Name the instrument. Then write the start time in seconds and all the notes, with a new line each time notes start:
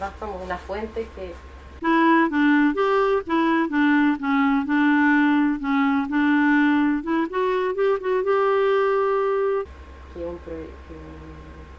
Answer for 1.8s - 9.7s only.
clarinet
1.82 E4
2.30 D4
2.74 G4
3.26 E4
3.69 D4
4.19 C#4
4.65 D4
5.59 C#4
6.09 D4
7.03 E4
7.30 F#4
7.74 G4
8.00 F#4
8.23 G4